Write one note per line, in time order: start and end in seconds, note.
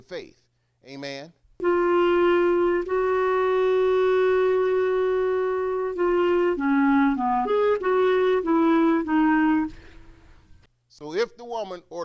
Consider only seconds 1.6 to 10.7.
1.60 2.84 F4
2.85 5.95 F#4
5.95 6.56 F4
6.56 7.15 C#4
7.15 7.45 B3
7.45 7.76 G#4
7.80 8.42 F#4
8.43 9.04 E4
9.04 9.66 D#4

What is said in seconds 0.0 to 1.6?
faith. Amen.